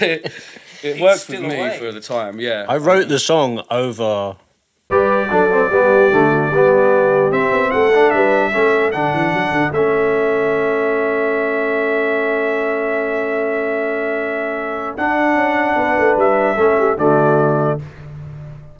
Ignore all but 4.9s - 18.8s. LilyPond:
<<
  \new Staff \with { instrumentName = "trumpet" } { \time 4/4 \tempo 4 = 149 d''1~ | d''2 e''4 fis''4 | e''2 fis''2 | e''1~ |
e''1~ | e''1~ | e''4 fis''2. | e''2 d''2 | }
  \new Staff \with { instrumentName = "horn" } { \time 4/4 b'4 a'4 g'4. fis'8 | g'2. a'4 | b'4 a'2.~ | a'1~ |
a'1~ | a'1~ | a'2. b'4~ | b'4 a'8 g'8 fis'2 | }
  \new Staff \with { instrumentName = "trombone" } { \time 4/4 g'4 d'8 c'8 b4 a4 | b2 c'4. d'8~ | d'4 cis'4 d'2 | cis'1~ |
cis'1~ | cis'1~ | cis'4 d'2.~ | d'4 cis'4 a2 | }
  \new Staff \with { instrumentName = "tuba" } { \time 4/4 g4 fis4 g4 d4 | g2 c'8 b8 a4 | g4 a4 d8 e8 fis8 d8 | a1~ |
a1~ | a1~ | a4 d'4 cis'4 b8 a8 | g4 a4 d2 | }
>>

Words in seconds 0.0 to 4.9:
it, it It's worked with me away. for the time. Yeah, I wrote the song over